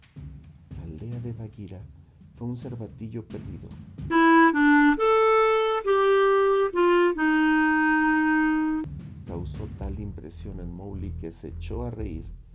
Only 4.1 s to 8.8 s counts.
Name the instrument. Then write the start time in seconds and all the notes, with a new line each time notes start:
clarinet
4.10 E4
4.52 D4
4.96 A4
5.84 G4
6.73 F4
7.14 D#4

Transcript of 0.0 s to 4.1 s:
La aldea de Bagheera fue un cervatillo perdido.